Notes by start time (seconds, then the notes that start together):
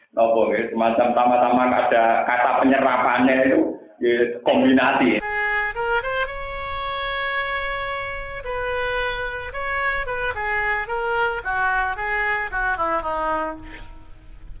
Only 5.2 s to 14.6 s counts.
5.20 G#4
5.74 A#4
6.03 C5
6.26 C#5
8.44 B4
9.52 C#5
10.06 B4
10.34 G#4
10.87 A#4
11.44 F#4
11.96 G#4
12.51 F#4
12.77 E4
13.01 D#4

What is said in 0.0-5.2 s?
apa ya. Semacam sama-sama ada kata penyerapannya itu ya, kombinasi.